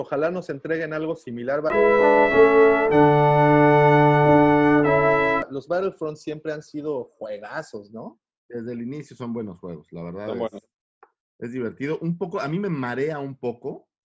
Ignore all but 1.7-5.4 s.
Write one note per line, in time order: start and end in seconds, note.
1.70 2.30 G#3
1.70 2.00 E4
1.70 2.31 B4
1.70 2.90 E5
2.01 2.30 D4
2.30 2.90 A3
2.30 2.89 C#4
2.30 5.42 A4
2.90 4.24 D3
2.90 4.83 D4
2.90 4.84 F#5
4.25 4.84 D4
4.84 5.42 C#4
4.84 5.42 E4
4.84 5.42 E5